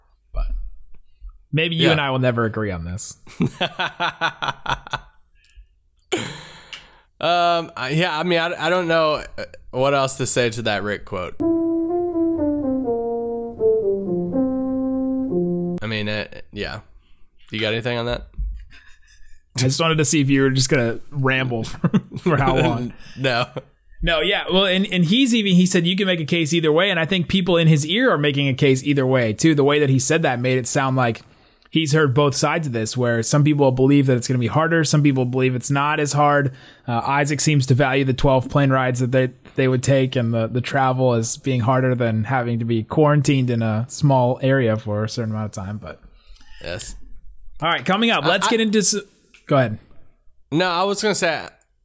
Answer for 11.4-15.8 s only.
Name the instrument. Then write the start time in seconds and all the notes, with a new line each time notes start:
tuba
11.40 E4
11.89 F4
12.12 E4
12.37 D4
12.62 C4
12.84 A#3
13.59 A3
13.81 G3
14.06 F3
14.32 C4
15.30 F3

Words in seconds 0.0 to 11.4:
But maybe you Yeah. and I will never agree on this. Um. Yeah. I mean, I, I don't know uh, what else to say to that Rick quote.